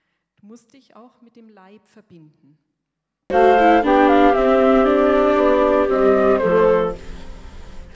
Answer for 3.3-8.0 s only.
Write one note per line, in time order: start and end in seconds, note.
3.30 3.82 A3
3.30 3.56 F#4
3.30 3.82 C5
3.30 3.84 F5
3.59 3.82 E4
3.82 4.33 B3
3.82 4.33 D4
3.82 6.43 G4
3.82 4.08 G5
4.08 4.34 F5
4.33 4.84 C4
4.33 5.35 C4
4.33 4.85 E5
4.84 5.88 D4
4.84 5.88 D5
5.35 5.87 B3
5.88 6.39 G3
5.88 6.40 C4
5.88 6.37 D#5
6.37 6.95 F3
6.37 6.91 A3
6.37 6.94 A4
6.37 6.89 C5